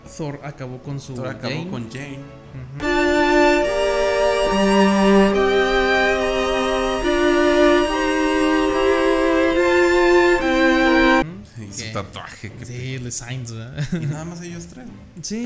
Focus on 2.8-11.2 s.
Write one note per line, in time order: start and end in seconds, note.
2.80 3.61 D4
2.80 3.66 F4
2.80 5.34 D5
2.80 3.63 A5
3.61 4.45 A#3
3.61 7.02 G4
3.61 5.32 A#5
4.51 5.32 G3
5.32 7.01 C4
5.32 7.03 D#5
5.32 6.19 G5
6.20 9.58 A#5
7.02 7.85 D4
7.02 7.87 F4
7.02 7.88 D5
7.85 8.69 D#4
7.85 9.54 G4
7.92 10.84 C5
8.73 9.56 E4
9.54 10.39 F4
9.54 10.40 F4
9.54 10.41 A5
10.41 11.22 C4
10.41 11.22 E4
10.41 11.22 G5
10.84 11.22 A#4